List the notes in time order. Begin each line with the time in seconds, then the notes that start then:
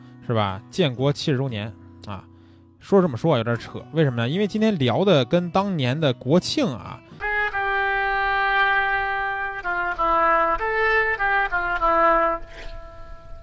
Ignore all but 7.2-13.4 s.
7.20 G#4
7.52 G4
9.63 F4
9.97 E4
10.58 A4
11.18 G4
11.51 F4
11.79 E4